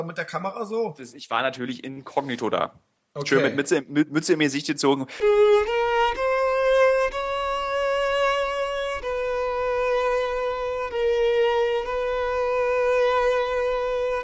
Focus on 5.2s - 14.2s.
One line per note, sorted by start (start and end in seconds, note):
5.20 5.66 G#4
5.66 6.14 A#4
6.15 7.10 C5
7.11 9.01 C#5
9.02 10.90 B4
10.90 11.85 A#4
11.85 14.23 B4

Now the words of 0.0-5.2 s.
mit der Kamera so. Das, ich war natürlich inkognito da. Okay. Schön mit Mütze, mit Mütze im Gesicht gezogen.